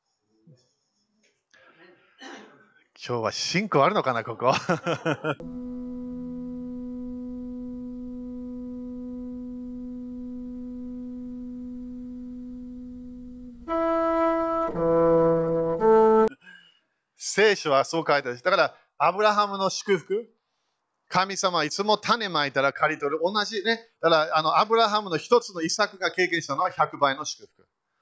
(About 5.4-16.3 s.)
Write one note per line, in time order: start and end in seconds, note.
5.40 13.66 B3
13.66 14.70 E4
14.74 15.77 E3
15.78 16.28 A3